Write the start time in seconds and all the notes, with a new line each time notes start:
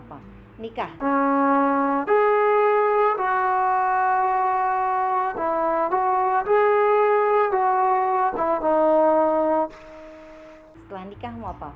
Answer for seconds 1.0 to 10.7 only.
1.00 C#4
2.07 G#4
3.17 F#4
5.37 E4
5.90 F#4
6.45 G#4
7.51 F#4
8.36 E4
8.61 D#4